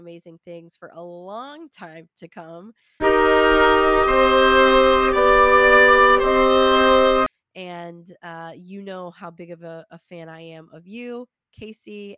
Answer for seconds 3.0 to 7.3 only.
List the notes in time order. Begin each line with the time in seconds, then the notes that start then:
3.00 D#4 G4 A#4 D#5
4.06 C4 C5
5.12 B3 D5
6.19 C4 C5 D#5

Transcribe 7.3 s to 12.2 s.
And uh, you know how big of a, a fan I am of you, Kasey,